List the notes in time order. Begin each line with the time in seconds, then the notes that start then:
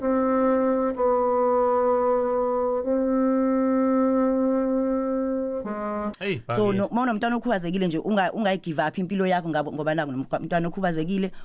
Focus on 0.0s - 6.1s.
0.00 C4
0.95 B3
2.83 C4
5.63 G#3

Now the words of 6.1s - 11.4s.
Hey, so Bhangile. no uma unomntwana okhubazekile nje unga ungayigive up impilo yakho ngabo ngoba naku umntwana okhubazekile